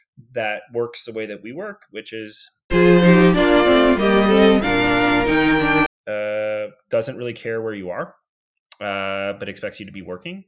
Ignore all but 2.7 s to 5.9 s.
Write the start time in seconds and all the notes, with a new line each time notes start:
2.70 F3 F4 G#4 C5
3.02 D#4 G4
3.33 A#3 D4 F4 D5
3.64 A3 C4
3.96 G3 A#3 G4 D#5
4.27 C4 A4
4.61 A#2 D4 A#4 F5
5.25 D#3 D#4 G5
5.60 D4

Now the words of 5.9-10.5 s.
uh, doesn't really care where you are, uh, but expects you to be working.